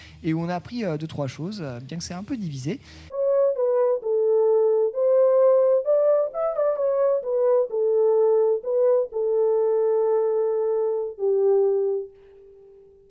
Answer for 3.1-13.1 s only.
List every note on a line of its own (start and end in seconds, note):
3.10 3.55 C#5
3.55 4.01 B4
4.02 4.93 A4
4.93 5.84 C5
5.84 6.31 D5
6.33 6.56 E5
6.56 6.76 D5
6.76 7.22 C#5
7.22 7.69 B4
7.70 8.62 A4
8.63 9.09 B4
9.12 11.17 A4
11.17 12.10 G4